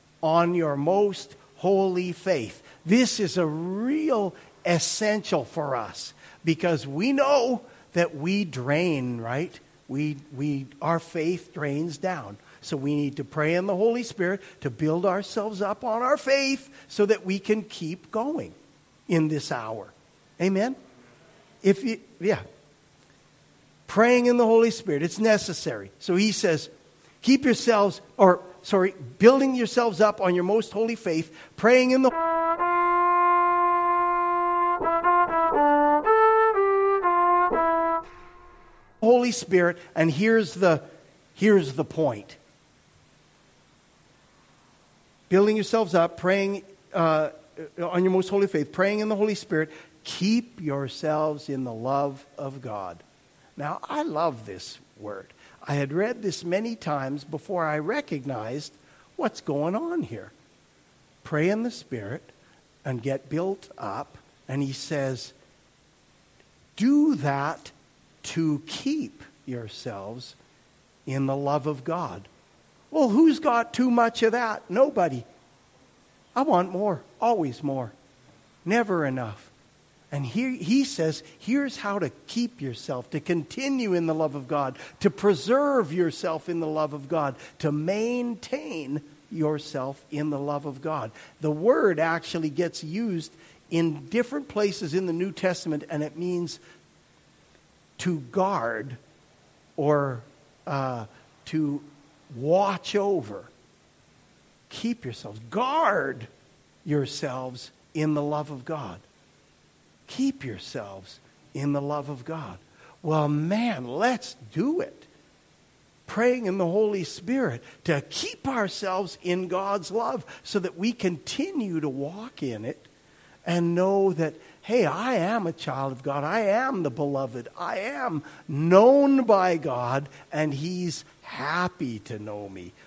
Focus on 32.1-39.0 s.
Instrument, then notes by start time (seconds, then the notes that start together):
trombone
32.10 E4
32.59 F4
34.83 E4
35.03 F4
35.28 E4
35.54 D4
36.05 A4
36.54 G4
37.02 F4
37.53 E4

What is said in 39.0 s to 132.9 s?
Holy Spirit, and here's the, here's the point. Building yourselves up, praying uh, on your most holy faith, praying in the Holy Spirit, keep yourselves in the love of God. Now, I love this word. I had read this many times before I recognized what's going on here. Pray in the Spirit and get built up. And he says, do that to keep yourselves in the love of God. Well, who's got too much of that? Nobody. I want more, always more, never enough. And here he says, here's how to keep yourself, to continue in the love of God, to preserve yourself in the love of God, to maintain yourself in the love of God. The word actually gets used in different places in the New Testament, and it means to guard or uh, to watch over. Keep yourselves, guard yourselves in the love of God. Keep yourselves in the love of God. Well, man, let's do it. Praying in the Holy Spirit to keep ourselves in God's love so that we continue to walk in it and know that, hey, I am a child of God. I am the beloved. I am known by God, and He's happy to know me.